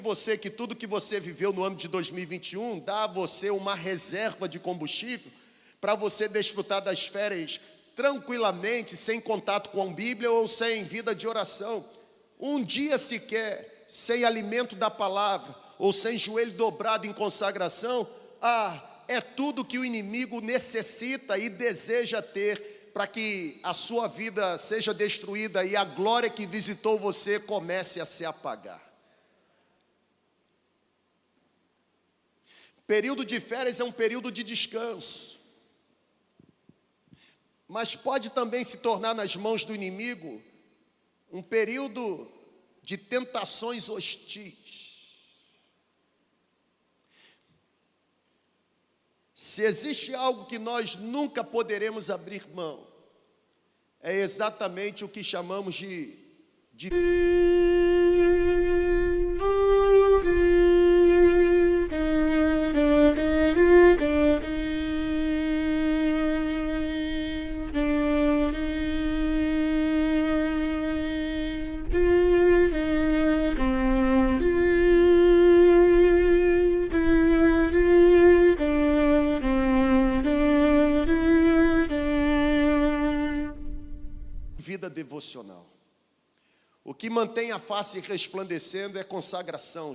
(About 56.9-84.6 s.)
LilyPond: \new Staff \with { instrumentName = "viola" } { \time 4/4 \tempo 4 = 72 f'2. g'4 | f'2 dis'4 d'8 dis'8 | f'8 d'8 dis'2.~ | dis'4 d'4 dis'2~ |
dis'2 f'4 dis'4 | c'4 f'2. | e'4 f'4 d'4 c'4 | d'4 e'4 d'2 | }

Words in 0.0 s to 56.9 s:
você que tudo que você viveu no ano de 2021 dá a você uma reserva de combustível para você desfrutar das férias tranquilamente, sem contato com a Bíblia ou sem vida de oração. Um dia sequer sem alimento da palavra ou sem joelho dobrado em consagração, ah, é tudo que o inimigo necessita e deseja ter para que a sua vida seja destruída e a glória que visitou você comece a se apagar. Período de férias é um período de descanso, mas pode também se tornar nas mãos do inimigo um período de tentações hostis. Se existe algo que nós nunca poderemos abrir mão, é exatamente o que chamamos de, de